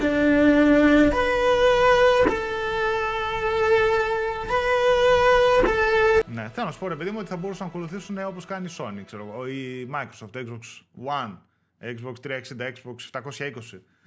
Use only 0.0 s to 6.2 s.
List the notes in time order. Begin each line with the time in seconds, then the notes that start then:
0.00 D4
1.12 B4
2.28 A4
4.49 B4
5.66 A4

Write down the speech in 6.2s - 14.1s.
Ναι, θέλω να σου πω ρε παιδί μου ότι θα μπορούσαν να ακολουθήσουν όπως κάνει η Sony, ξέρω εγώ, η Microsoft, το Xbox One, Xbox 360, Xbox 720.